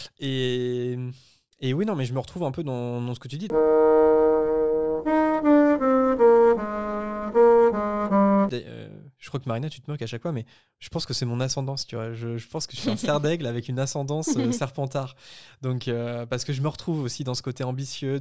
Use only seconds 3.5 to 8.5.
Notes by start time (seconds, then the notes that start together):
3.50 D#3
5.05 D#4
5.42 D4
5.78 C4
6.17 A#3
6.56 G#3
7.33 A#3
7.71 G#3
8.09 G3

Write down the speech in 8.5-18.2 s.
Euh, je crois que Marina, tu te moques à chaque fois, mais je pense que c'est mon ascendance, tu vois. Je, je, pense que je suis un cerf d'aigle avec une ascendance euh, serpentard. Donc, euh, parce que je me retrouve aussi dans ce côté ambitieux.